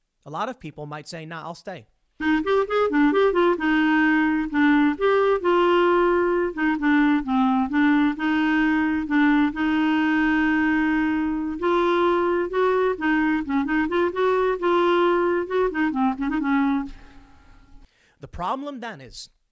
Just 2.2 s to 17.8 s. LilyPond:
\new Staff \with { instrumentName = "clarinet" } { \time 4/4 \tempo 4 = 131 dis'8 g'8 gis'8 d'8 g'8 f'8 dis'4~ | dis'4 d'4 g'4 f'4~ | f'4. dis'8 d'4 c'4 | d'4 dis'2 d'4 |
dis'1~ | dis'8 f'2 fis'4 dis'8~ | dis'8 cis'8 dis'8 f'8 fis'4 f'4~ | f'4 fis'8 dis'8 c'8 cis'16 dis'16 cis'4 | }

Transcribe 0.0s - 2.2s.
A lot of people might say, nah, I'll stay.